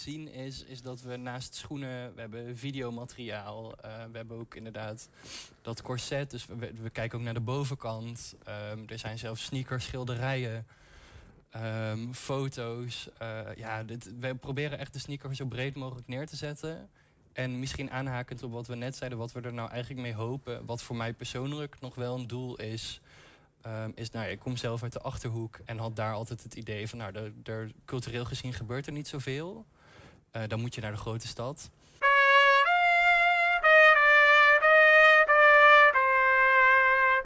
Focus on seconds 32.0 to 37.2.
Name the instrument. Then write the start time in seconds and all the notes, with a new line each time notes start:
trumpet
32.02 C#5
32.64 F5
33.62 D#5
33.94 D5
34.61 D#5
35.27 D5
35.94 C5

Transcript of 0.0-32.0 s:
zien is, is dat we naast schoenen, we hebben videomateriaal. eh, we hebben ook inderdaad dat corset. Dus we, kijken ook naar de bovenkant. Ehm, er zijn zelfs sneakers, schilderijen. ehm, foto's. Eh, ja, dit, we proberen echt de sneaker zo breed mogelijk neer te zetten. En misschien aanhakend op wat we net zeiden, wat we er nou eigenlijk mee hopen. Wat voor mij persoonlijk nog wel een doel is. ehm, is, nou, ik kom zelf uit de achterhoek en had daar altijd het idee van, nou, er, er, cultureel gezien gebeurt er niet zoveel. Eh, dan moet je naar de grote stad.